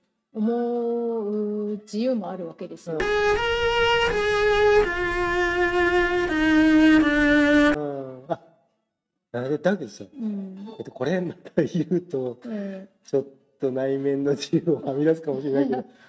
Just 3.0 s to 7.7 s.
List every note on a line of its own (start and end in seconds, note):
3.00 3.36 G#4
3.36 4.09 A#4
4.09 4.83 G#4
4.83 6.28 F4
6.28 7.01 D#4
7.01 7.74 D4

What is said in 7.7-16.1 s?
ん。あ、あれだけどさ、うんえっと、これまた言うと、えちょっと内面の自由をはみ出すかもしれないけど、